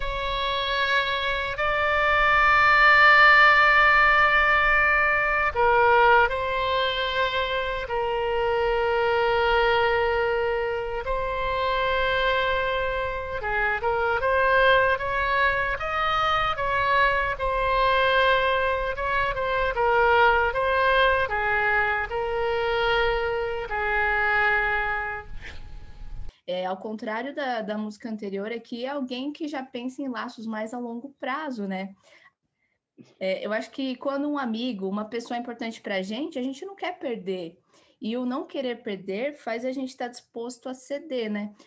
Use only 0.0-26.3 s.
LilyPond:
\new Staff \with { instrumentName = "oboe" } { \time 4/4 \tempo 4 = 76 cis''2 d''2~ | d''2. ais'4 | c''2 ais'2~ | ais'2 c''2~ |
c''4 gis'8 ais'8 c''4 cis''4 | dis''4 cis''4 c''2 | cis''8 c''8 ais'4 c''4 gis'4 | ais'2 gis'2 | }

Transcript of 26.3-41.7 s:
É, ao contrário da, da música anterior, aqui é alguém que já pensa em laços mais a longo prazo, né? É, eu acho que quando um amigo, uma pessoa importante para a gente, a gente não quer perder. E o não querer perder faz a gente estar tá disposto a ceder, né?